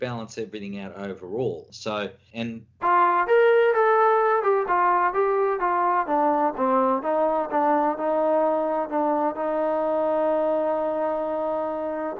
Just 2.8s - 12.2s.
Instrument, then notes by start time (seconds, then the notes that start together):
trombone
2.81 F4
3.27 A#4
3.74 A4
4.43 G4
4.68 F4
5.13 G4
5.60 F4
6.06 D4
6.56 C4
7.02 D#4
7.50 D4
7.97 D#4
8.89 D4
9.35 D#4